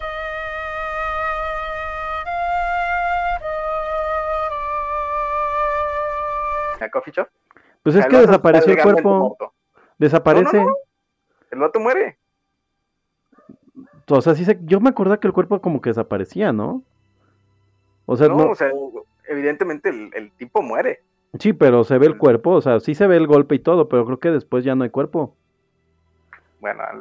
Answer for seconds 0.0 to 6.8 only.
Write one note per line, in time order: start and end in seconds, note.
0.00 2.25 D#5
2.25 3.38 F5
3.40 4.49 D#5
4.49 6.76 D5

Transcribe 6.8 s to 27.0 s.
a coffee shop? Pues es que el desapareció el cuerpo, desaparece. No, no, no. El vato muere. O sea, sí se, yo me acordaba que el cuerpo como que desaparecía, ¿no? O sea, no, no, o sea, evidentemente el, el tipo muere. sí, pero se ve el cuerpo, o sea, sí se ve el golpe y todo, pero creo que después ya no hay cuerpo. Bueno,